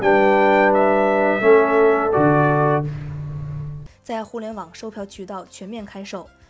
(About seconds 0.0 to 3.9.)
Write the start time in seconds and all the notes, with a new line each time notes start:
0.00 G3 D4 B4 G5
0.73 E5
1.40 A3 C#4 A4
2.12 D3 F#4 D5